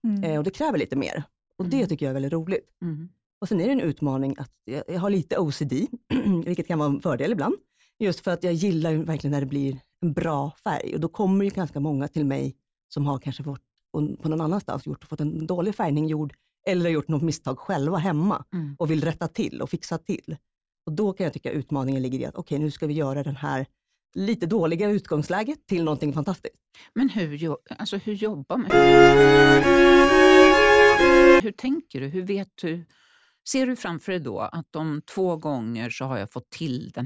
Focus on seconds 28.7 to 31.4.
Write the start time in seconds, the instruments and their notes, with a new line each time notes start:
28.70 cello C#3, viola F4, violin G#4 F5
29.15 viola D#4, violin F#5
29.60 cello C#4, viola F4, violin C#5 G#5
30.08 cello D#4, viola F#4
30.50 cello F4, viola G#4
30.98 cello C#4, viola F4, violin C5